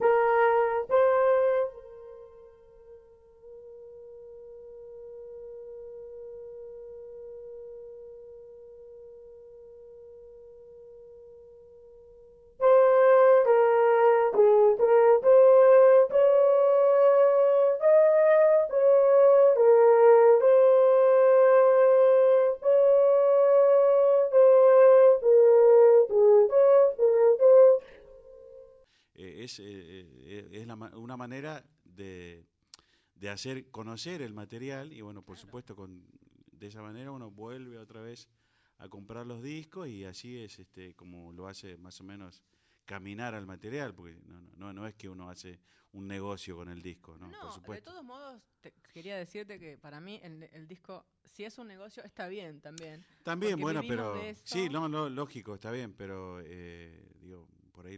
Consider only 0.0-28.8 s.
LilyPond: \new Staff \with { instrumentName = "horn" } { \time 4/4 \tempo 4 = 69 ais'4 c''4 ais'2~ | ais'1~ | ais'1~ | ais'2~ ais'8 c''4 ais'8~ |
ais'8 gis'8 ais'8 c''4 cis''4.~ | cis''8 dis''4 cis''4 ais'4 c''8~ | c''2 cis''2 | c''4 ais'4 gis'8 cis''8 ais'8 c''8 | }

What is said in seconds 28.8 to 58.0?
eh, es, eh, eh, es la ma- una manera de, de hacer conocer el material y bueno, por supuesto, con, de esa manera uno vuelve otra vez a comprar los discos y así es este como lo hace más o menos caminar al material, porque no, no, no, es que uno hace un negocio con el disco, ¿no? No, por de supuesto. todos modos, te- quería decirte que para mí el, el disco, si es un negocio, está bien también. También, bueno, pero de sí, no, no, lógico, está bien, pero eh, digo, por ahí